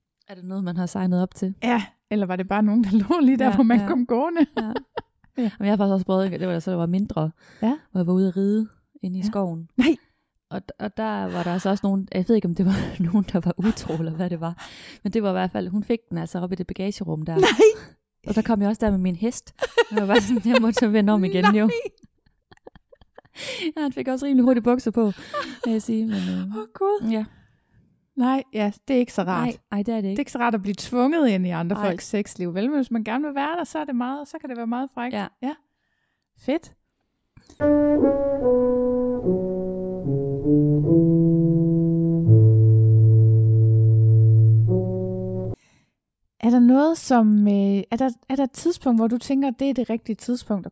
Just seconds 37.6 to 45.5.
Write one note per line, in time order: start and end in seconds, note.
37.60 37.99 D4
38.02 38.41 C#4
38.41 39.22 B3
39.24 40.04 F#3
40.04 40.42 C#3
40.42 40.83 D3
40.86 42.26 E3
42.26 44.68 A2
44.68 45.49 F#3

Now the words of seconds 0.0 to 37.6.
Er det noget, man har signet op til? Ja, eller var det bare nogen, der lå lige der, Ja, hvor man ja. kom gående? Ja. ja. Men jeg har faktisk også prøvet, det var så, det var mindre, Ja. hvor jeg var ude at ride inde i Ja. skoven. Nej. Og, og der var der altså også nogen, jeg ved ikke om det var nogen, der var utro, eller hvad det var. Men det var i hvert fald, hun fik den altså op i det bagagerum der. Nej, Og så kom jeg også der med min hest. Og jeg var bare sådan, jeg måtte så vende om igen jo. Ja, han fik også rimelig hurtigt bukser på, vil jeg sige. Øh, Åh oh, gud. ja. Nej, ja, det er ikke så rart. Nej, ej, det er det Det er ikke. ikke så rart at blive tvunget ind i andre Ej. folks sexliv. Vel, men hvis man gerne vil være der, så er det meget, så kan det være meget frækt. Ja. ja. Fedt.